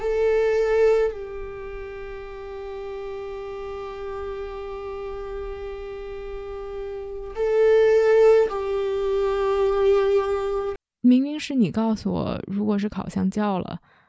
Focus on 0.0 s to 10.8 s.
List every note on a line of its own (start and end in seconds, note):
0.00 1.12 A4
1.12 7.34 G4
7.35 8.49 A4
8.49 10.75 G4